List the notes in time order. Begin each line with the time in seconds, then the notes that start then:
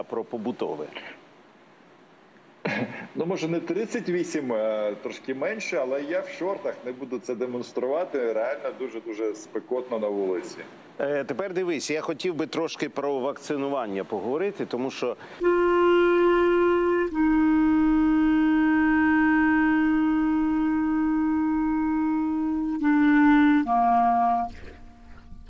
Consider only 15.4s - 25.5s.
15.40 F4
17.11 D#4
22.80 D4
23.64 A#3